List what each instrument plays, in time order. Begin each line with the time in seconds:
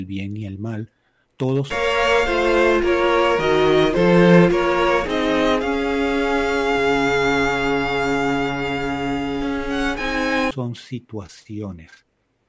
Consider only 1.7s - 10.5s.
1.70 cello A#3, viola A#4, violin C#5 F5
2.25 cello A3, viola F4, violin C5
2.81 cello A#3, violin A#4 C#5
3.38 cello D#3, viola F#4, violin D#5
3.90 cello F3, viola F4, violin A4 C5
4.50 cello A#3, violin A#4 C#5
5.03 cello C4, viola D#4, violin G#4
5.09 violin D#5
5.60 cello C#4, viola C#4, violin F5
6.75 cello C#3
9.41 cello C#4
9.69 violin F#5
9.96 cello C4, viola D#4, violin G#5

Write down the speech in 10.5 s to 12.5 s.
son situaciones.